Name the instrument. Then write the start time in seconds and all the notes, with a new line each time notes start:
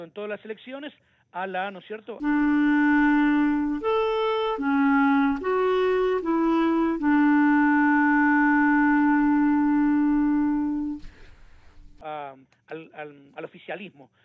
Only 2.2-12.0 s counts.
clarinet
2.20 D4
3.81 A4
4.58 C#4
5.41 F#4
6.21 E4
6.99 D4